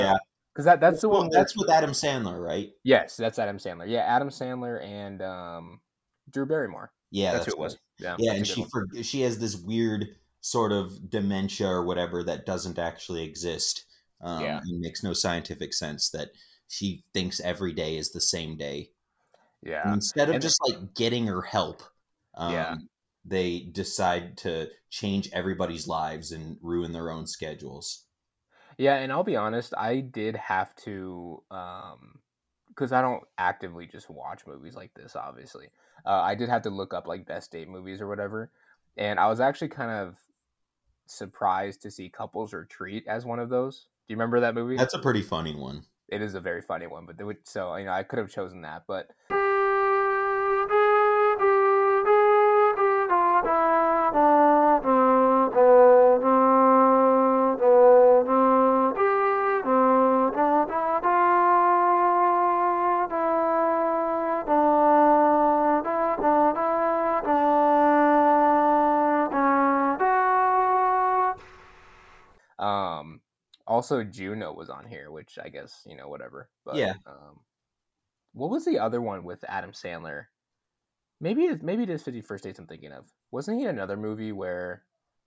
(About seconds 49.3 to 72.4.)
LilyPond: \new Staff \with { instrumentName = "trombone" } { \time 4/4 \tempo 4 = 87 g'2 gis'4 g'4 | gis'4 g'8 f'8 e'4 d'4 | c'4 b4 c'2 | b4 c'4 g'4 c'4 |
d'8 e'8 f'2. | e'2 d'2 | e'8 d'8 e'4 d'2~ | d'4 cis'4 fis'2 | }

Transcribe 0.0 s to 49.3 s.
Yeah. Because that that's the Well, one. that's with Adam Sandler, right? yes, that's Adam Sandler. Yeah, Adam Sandler and um, Drew Barrymore. Yeah, that's, that's, who it was. Yeah, Yeah, and she for, she has this weird sort of dementia or whatever that doesn't actually exist. Um, Yeah. and makes no scientific sense that she thinks every day is the same day. yeah. And instead of And- just like getting her help, um, Yeah. they decide to change everybody's lives and ruin their own schedules. Yeah, and I'll be honest, I did have to um because I don't actively just watch movies like this, obviously. Uh, I did have to look up like best date movies or whatever. And I was actually kind of surprised to see Couples Retreat as one of those. Do you remember that movie? That's a pretty funny one. it is a very funny one, but they would, so you know I could have chosen that, but